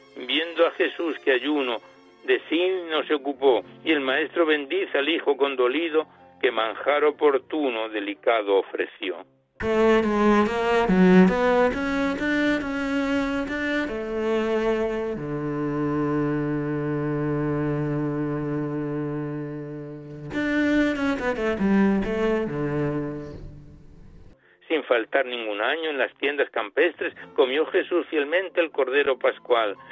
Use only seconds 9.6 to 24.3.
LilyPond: \new Staff \with { instrumentName = "cello" } { \time 4/4 \tempo 4 = 140 a4 gis4 ais4 fis4 | b4 cis'4 d'4 cis'4~ | cis'4 d'4 a2~ | a4 d2.~ |
d1~ | d1~ | d4 d'4. cis'8 b8 a8 | g4 a4 d2 | }